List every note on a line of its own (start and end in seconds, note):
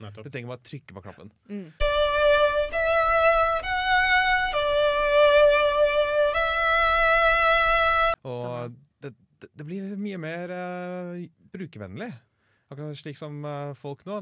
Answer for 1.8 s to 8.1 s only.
1.80 2.70 D5
2.72 3.62 E5
3.62 4.53 F#5
4.53 6.33 D5
6.33 8.14 E5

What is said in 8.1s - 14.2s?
Og det, det, blir mye mer uh, brukervennlig. Akkurat slik som uh, folk nå.